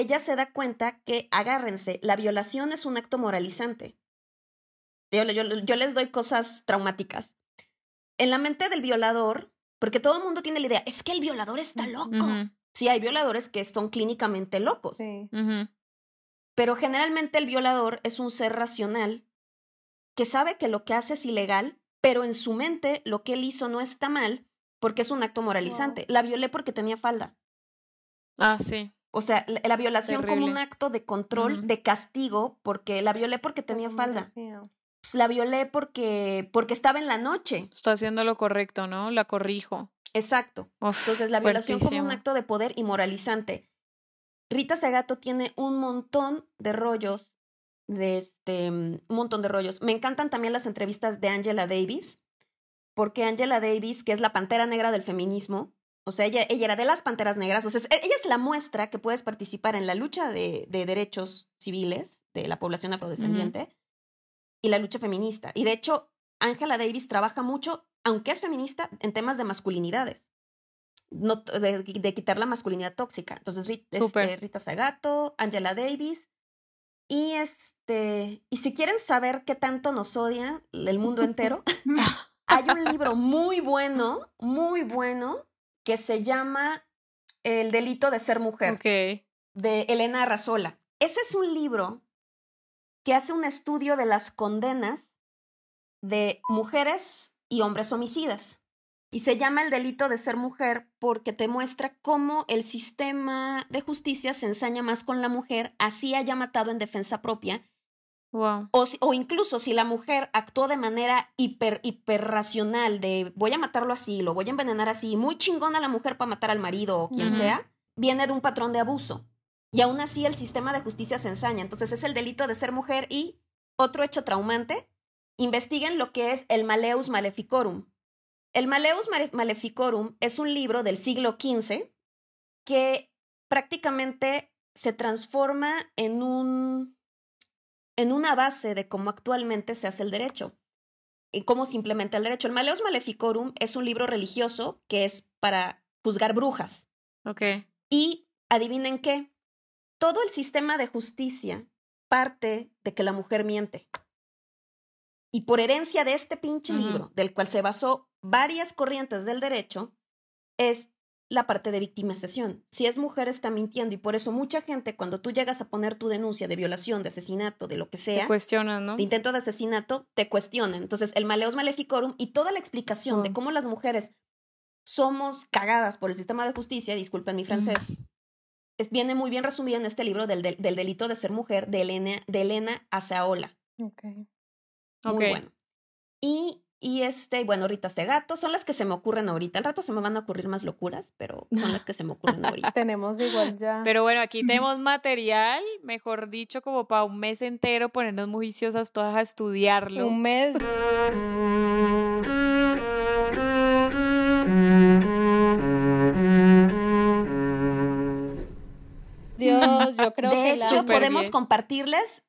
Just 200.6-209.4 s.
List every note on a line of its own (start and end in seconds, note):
200.60 201.12 A#3
201.12 202.23 G#3
202.26 202.77 C#4
202.77 203.32 A#3
203.36 203.91 C4
203.92 204.46 C#4
204.46 205.01 F#3
205.03 205.58 G#3
205.58 206.14 C#3
206.14 206.69 F#3
206.70 207.25 G#3
207.25 208.36 C#3